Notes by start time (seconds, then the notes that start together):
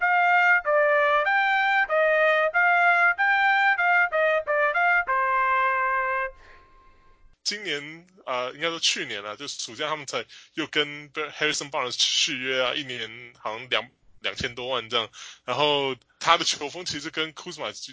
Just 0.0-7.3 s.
0.00 F5
0.65 D5
1.25 G5
1.88 D#5
2.53 F5
3.17 G5
3.77 F5
4.11 D#5
4.46 D5
4.73 F5
5.07 C5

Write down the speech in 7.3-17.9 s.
今年啊、应该说去年了，就暑假他们才 又跟 Harrison Barnes 续约啊，一年好像两两千多万这样。然后他的球风其实跟 Kuzma